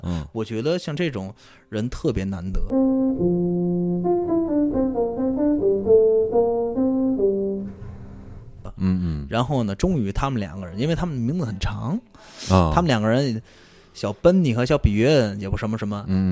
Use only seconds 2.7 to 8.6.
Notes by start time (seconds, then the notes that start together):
2.70 C4
3.18 F3
4.04 F4
4.28 E4
4.48 D4
4.73 C4
4.94 A#3
5.16 C4
5.36 D4
5.61 G3
5.85 A3
6.31 A#3
6.75 C4
7.17 G3